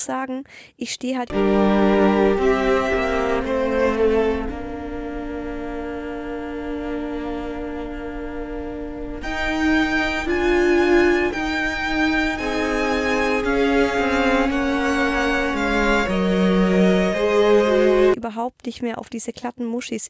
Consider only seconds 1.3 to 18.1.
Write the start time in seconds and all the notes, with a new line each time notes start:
1.30 G3 D4 G4 A#4
2.37 C4 E5
2.93 A#3
3.43 A3 C5 F5
3.97 A4
4.48 A#3 D4 A#4
9.21 D#4 G5
10.25 D4 F4 G#5
11.32 D#4 G5
12.37 C4 G#4 G#5
13.43 C#4 F5
13.98 C4
14.48 A#3 C#5 F#5
15.53 G#3 F5
16.08 F#3 A#4 D#5
17.12 G#3 G#4 C5
17.67 F#4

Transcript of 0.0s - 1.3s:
sagen, ich stehe halt